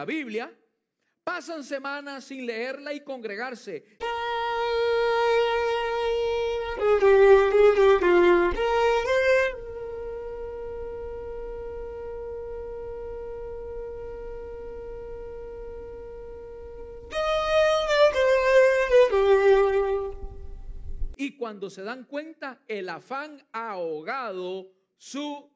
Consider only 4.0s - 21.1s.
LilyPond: \new Staff \with { instrumentName = "violin" } { \time 4/4 \tempo 4 = 119 ais'1~ | ais'4. gis'8 g'4 gis'8 g'8 | f'4 ais'4 c''4 ais'4~ | ais'1~ |
ais'1~ | ais'1~ | ais'2 dis''4. d''8 | c''4. b'8 g'2 | }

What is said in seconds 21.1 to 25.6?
y cuando se dan cuenta, el afán ha ahogado su